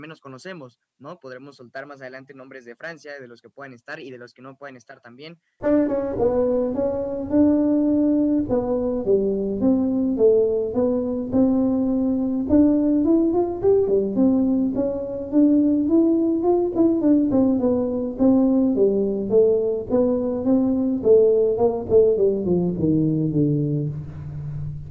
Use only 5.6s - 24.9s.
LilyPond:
\new Staff \with { instrumentName = "tuba" } { \time 4/4 \tempo 4 = 105 d'8 cis'8 b4 cis'4 d'4~ | d'4 b4 g4 c'4 | a4 b4 c'2 | d'4 e'8 f'8 g'8 g8 c'4 |
cis'4 d'4 e'4 f'8 e'8 | d'8 c'8 b4 c'4 g4 | a4 b4 c'4 a4 | ais8 a8 g8 f8 dis4 d4 | }